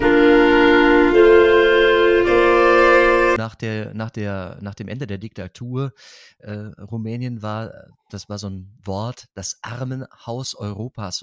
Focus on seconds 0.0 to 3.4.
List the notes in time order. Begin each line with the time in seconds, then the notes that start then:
0.00 A#3 D4 F4 A#4
1.11 A3 F4 C5
2.24 A#3 C5 D5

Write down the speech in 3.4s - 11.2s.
nach der, nach der, nach dem Ende der Diktatur, äh, Rumänien war, das war so ein Wort, das Armenhaus Europas.